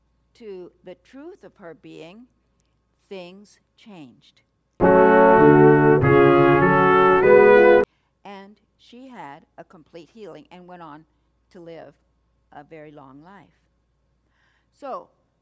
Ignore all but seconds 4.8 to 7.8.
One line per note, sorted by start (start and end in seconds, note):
4.80 5.38 F#3
4.80 6.01 A3
4.80 5.39 C#4
4.80 6.01 F#4
5.38 5.99 D3
5.38 6.02 F#4
6.01 6.59 C#3
6.01 7.23 C#4
6.01 6.62 F4
6.01 6.61 G#4
6.59 7.20 F#3
6.59 7.53 F#4
6.59 7.21 A4
7.22 7.82 G#3
7.22 7.83 B3
7.22 7.82 B4
7.54 7.84 F4